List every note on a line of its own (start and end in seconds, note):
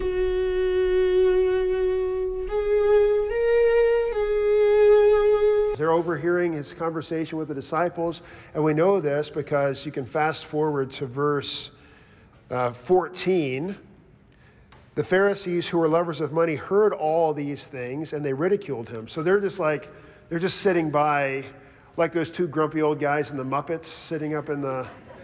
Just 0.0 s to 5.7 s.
0.00 2.47 F#4
2.48 3.30 G#4
3.30 4.12 A#4
4.12 5.75 G#4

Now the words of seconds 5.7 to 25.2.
They're overhearing his conversation with the disciples. And we know this because you can fast forward to verse uh, 14. The Pharisees, who were lovers of money, heard all these things and they ridiculed him. So they're just like, they're just sitting by like those two grumpy old guys in the Muppets sitting up in the,